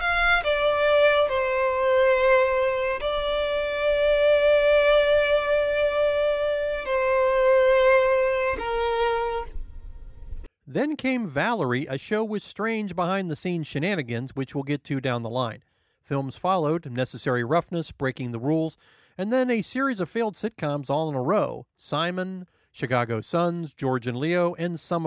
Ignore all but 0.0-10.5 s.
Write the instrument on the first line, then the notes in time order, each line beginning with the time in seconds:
violin
0.00 F5
0.43 D5
1.28 C5
3.00 D5
6.85 C5
8.58 A#4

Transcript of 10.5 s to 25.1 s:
Then came Valerie, a show with strange behind the scenes shenanigans, which we'll get to down the line. Films followed Necessary Roughness, Breaking the Rules, and then a series of failed sitcoms all in a row Simon, Chicago Sons, George and Leo, and Some